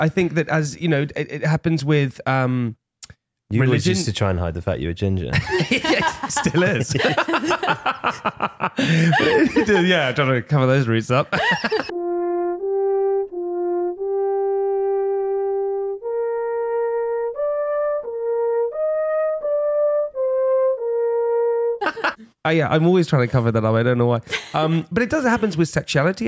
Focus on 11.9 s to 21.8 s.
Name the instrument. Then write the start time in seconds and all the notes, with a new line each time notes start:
horn
11.90 F4
12.58 G4
13.31 F4
13.96 G4
16.01 A#4
17.35 D5
18.03 A#4
18.72 D#5
19.41 D5
20.13 C5
20.77 A#4